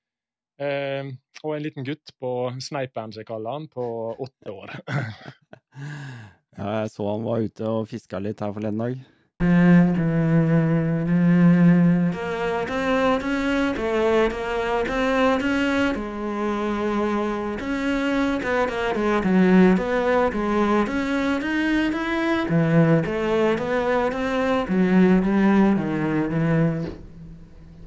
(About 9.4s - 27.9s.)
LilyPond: \new Staff \with { instrumentName = "cello" } { \time 4/4 \tempo 4 = 110 f4 e2 f4~ | f4 ais4 c'4 cis'4 | a4 ais4 c'4 cis'4 | gis2. cis'4~ |
cis'8 b8 ais8 gis8 fis4 b4 | gis4 cis'4 dis'4 e'4 | e4 a4 b4 c'4 | fis4 g4 dis4 e4 | }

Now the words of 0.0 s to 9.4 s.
Eh, og en liten gutt på Sneipen, som jeg kaller han, på åtte år. ja, jeg så han var ute og fiska litt her forleden dag.